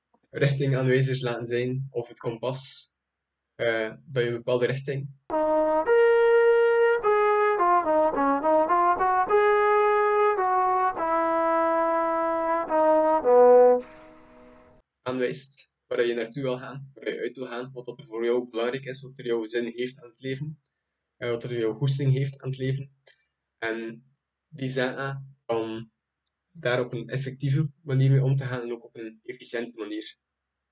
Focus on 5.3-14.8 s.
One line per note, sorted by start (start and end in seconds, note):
5.30 5.85 D#4
5.85 6.99 A#4
7.03 7.58 G#4
7.58 7.84 F4
7.84 8.13 D#4
8.14 8.42 C#4
8.42 8.68 D#4
8.68 8.96 F4
8.98 9.27 F#4
9.29 10.37 G#4
10.37 10.93 F#4
10.98 12.67 E4
12.68 13.22 D#4
13.22 13.79 B3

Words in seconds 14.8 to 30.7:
aanwijst, waar je naartoe wil gaan, waar je uit wil gaan, wat dat er voor jou belangrijk is, wat er jouw zin heeft aan het leven, eh, wat er jouw goesting heeft aan het leven. En die zaken om daar op een effectieve manier mee om te gaan en ook op een efficiënte manier.